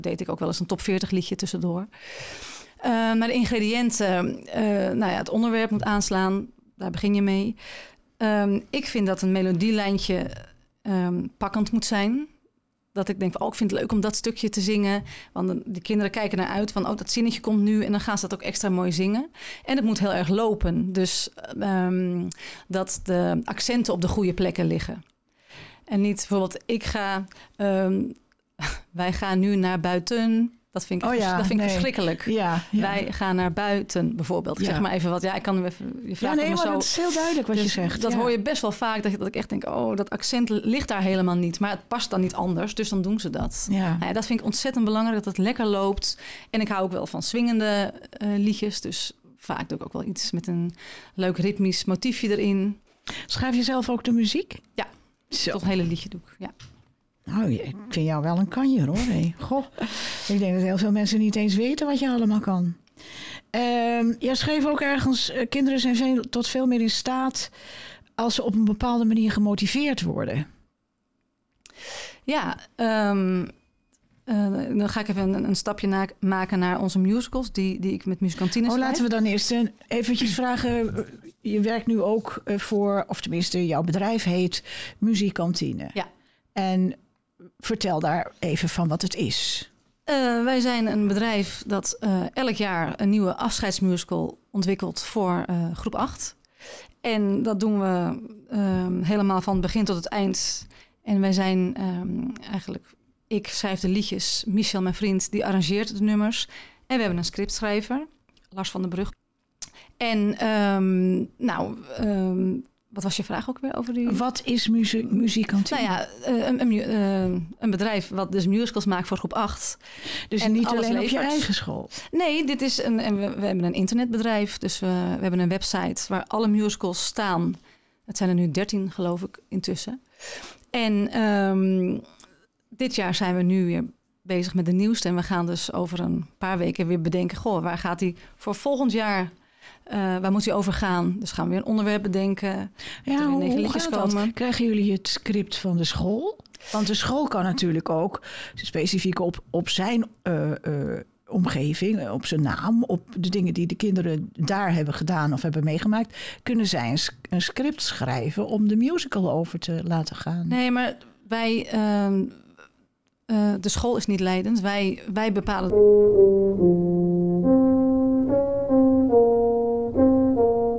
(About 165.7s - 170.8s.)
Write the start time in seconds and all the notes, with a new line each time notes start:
165.70 G#3
166.14 G3
166.59 F3
167.43 C4
168.28 C#4
168.68 C4
169.08 A#3
169.96 C4
170.36 A#3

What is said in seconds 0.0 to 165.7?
deed ik ook wel eens een top 40 liedje tussendoor. Eh, maar de ingrediënten, eh, nou ja, het onderwerp moet aanslaan, daar begin je mee. Ehm, ik vind dat een melodielijntje ehm, pakkend moet zijn. Dat ik denk, van, oh, ik vind het leuk om dat stukje te zingen. Want de- de kinderen kijken naar uit van, oh, dat zinnetje komt nu. En dan gaan ze dat ook extra mooi zingen. En het moet heel erg lopen. Dus ehm, dat de accenten op de goede plekken liggen. En niet bijvoorbeeld, ik ga, ehm, wij gaan nu naar buiten. Dat vind ik, Oh ja, dat vind ik nee. verschrikkelijk. Ja, ja. Wij gaan naar buiten, bijvoorbeeld. Ik. Zeg maar even wat. Ja, ik kan nu even. Je ja, nee, maar zo. dat is heel duidelijk wat je Dus zegt. Dat hoor je best wel vaak. Dat, ik echt denk, oh, dat accent ligt daar helemaal niet. Maar het past dan niet anders. Dus dan doen ze dat. Ja. Nou ja, dat vind ik ontzettend belangrijk, dat het lekker loopt. En ik hou ook wel van swingende eh, liedjes. Dus vaak doe ik ook wel iets met een leuk ritmisch motiefje erin. Schrijf je zelf ook de muziek? Ja. Zo. Tot een hele liedje doe ik. Ja. Nou, ik vind jou wel een kanjer hoor. hé. Goh, ik denk dat heel veel mensen niet eens weten wat je allemaal kan. Ehm jij schreef ook ergens, eh, kinderen zijn veel, tot veel meer in staat als ze op een bepaalde manier gemotiveerd worden. Ja, ehm, eh, dan ga ik even een, een stapje na- maken naar onze musicals, die, die ik met muzikantines Oh, laten we dan eerst eh, eventjes vragen. Je werkt nu ook voor, of tenminste jouw bedrijf heet Muziekantine. Ja. En vertel daar even van wat het is. Eh, wij zijn een bedrijf dat eh, elk jaar een nieuwe afscheidsmusical ontwikkelt voor eh, groep 8. En dat doen we ehm, helemaal van het begin tot het eind. En wij zijn ehm, eigenlijk, ik schrijf de liedjes, Michel, mijn vriend, die arrangeert de nummers. En we hebben een scriptschrijver, Lars van der Brug. En ehm, nou, wat was je vraag ook weer over die? Wat is muzie muziekantine? Nou ja, eh, een, een, eh, een bedrijf wat dus musicals maakt voor groep 8. dus en niet alleen op je eigen school. Nee, dit is een, en we, we hebben een internetbedrijf. Dus we, we hebben een website waar alle musicals staan. Het zijn er nu 13, geloof ik, intussen. En ehm, dit jaar zijn we nu weer bezig met de nieuwste. En we gaan dus over een paar weken weer bedenken... Goh, waar gaat die voor volgend jaar... eh, waar moet hij over gaan? Dus gaan we weer een onderwerp bedenken. Ja, hoe, gaat dat? komen. Krijgen jullie het script van de school? Want de school kan natuurlijk ook specifiek op, op zijn eh, eh, omgeving, op zijn naam, op de dingen die de kinderen daar hebben gedaan of hebben meegemaakt, kunnen zij een script schrijven om de musical over te laten gaan. Nee, maar wij... ehm, eh, de school is niet leidend. Wij, wij bepalen